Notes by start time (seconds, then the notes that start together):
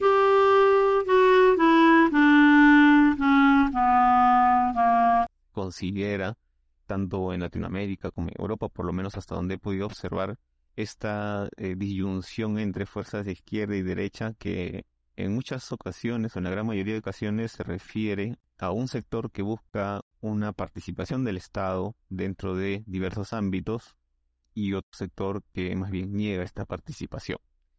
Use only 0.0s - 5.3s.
0.00 G4
1.05 F#4
1.56 E4
2.11 D4
3.16 C#4
3.72 B3
4.73 A#3